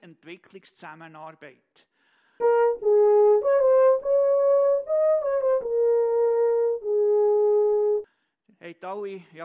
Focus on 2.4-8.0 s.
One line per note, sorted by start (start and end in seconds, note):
2.40 2.79 A#4
2.81 3.42 G#4
3.42 3.59 C#5
3.59 3.99 C5
4.02 4.82 C#5
4.86 5.22 D#5
5.22 5.41 C#5
5.41 5.61 C5
5.61 6.81 A#4
6.81 8.02 G#4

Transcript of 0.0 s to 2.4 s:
Entwicklungszusammenarbeit.